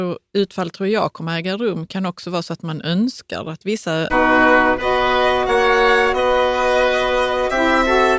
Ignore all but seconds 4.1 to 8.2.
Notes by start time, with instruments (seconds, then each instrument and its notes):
4.10 bassoon B2, saxophone D#4, oboe F#4, violin B4
4.77 bassoon B3, saxophone F#4, oboe B4, violin D#5
5.46 bassoon A#3, oboe C#5, violin F#5
6.12 bassoon B3, oboe B4, violin D#5
7.49 bassoon C4, saxophone E4, oboe G4, violin E5
7.85 saxophone F#4, oboe A4